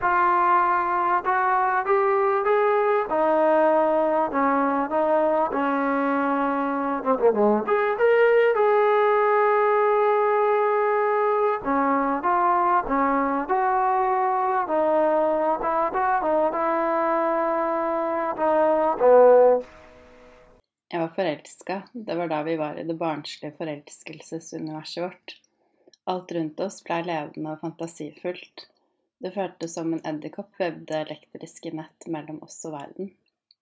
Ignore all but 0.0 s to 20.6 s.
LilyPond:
\new Staff \with { instrumentName = "trombone" } { \time 4/4 \tempo 4 = 98 f'2 fis'4 g'4 | gis'4 dis'2 cis'4 | dis'4 cis'2~ cis'8 c'16 ais16 | gis8 gis'8 ais'4 gis'2~ |
gis'2. cis'4 | f'4 cis'4 fis'2 | dis'4. e'8 fis'8 dis'8 e'4~ | e'2 dis'4 b4 | }